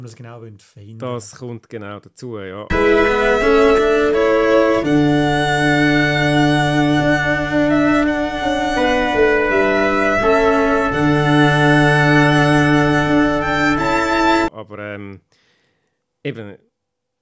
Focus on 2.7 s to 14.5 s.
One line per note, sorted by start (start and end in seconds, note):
2.70 3.41 G#3
2.70 3.06 E4
2.70 3.40 B4
2.70 4.13 E5
3.07 3.41 B3
3.40 4.82 A3
3.40 3.77 C#4
3.40 8.75 A4
3.78 4.13 D4
4.13 4.82 E4
4.13 4.84 C#5
4.82 6.97 D3
4.82 10.18 D4
4.82 7.69 F#5
6.99 8.41 D4
7.69 8.05 E5
8.07 9.49 F#5
8.41 8.76 C#4
8.75 9.12 B3
8.75 10.18 B4
9.14 9.49 A3
9.49 10.20 G3
9.49 10.91 E5
10.20 10.91 A3
10.20 10.92 C#4
10.20 14.48 A4
10.91 13.06 D3
10.91 13.76 D4
10.91 13.40 F#5
13.06 13.78 D4
13.40 13.76 G5
13.76 14.48 C#4
13.76 14.48 E4
13.76 14.48 A5